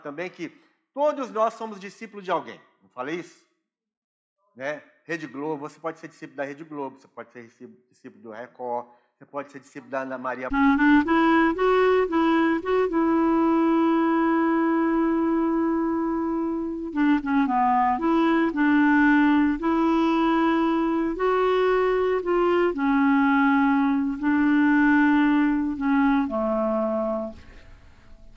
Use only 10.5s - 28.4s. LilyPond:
\new Staff \with { instrumentName = "clarinet" } { \time 4/4 \tempo 4 = 114 cis'8 d'8 e'4 fis'4 e'4 | fis'8 e'2.~ e'8~ | e'1~ | e'16 d'8 cis'8 b4 e'4 d'8.~ |
d'4~ d'16 e'2~ e'8.~ | e'16 fis'2 f'4 cis'8.~ | cis'2 d'2~ | d'4 cis'4 a2 | }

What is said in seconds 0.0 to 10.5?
também que todos nós somos discípulos de alguém. Não falei isso? Né? Rede Globo, você pode ser discípulo da Rede Globo, você pode ser discípulo do Record, você pode ser discípulo da Ana Maria